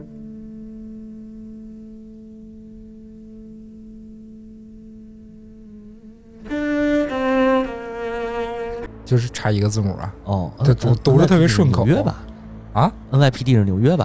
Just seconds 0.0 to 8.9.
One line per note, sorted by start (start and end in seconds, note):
0.00 6.47 A3
6.49 7.08 D4
7.09 7.65 C4
7.65 8.82 A#3